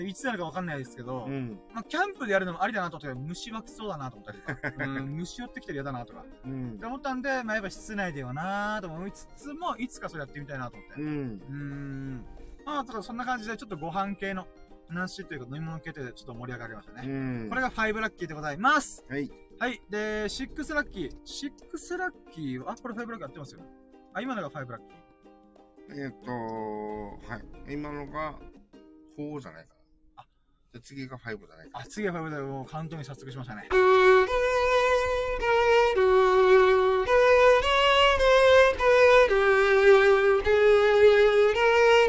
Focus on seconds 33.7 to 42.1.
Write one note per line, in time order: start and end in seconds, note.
33.71 34.27 F#4
34.27 35.39 B4
35.40 35.95 A#4
35.95 37.06 F#4
37.06 37.62 B4
37.62 38.17 C#5
38.17 38.73 C5
38.78 39.28 B4
39.28 40.40 G4
40.44 41.54 G#4
41.54 42.08 A#4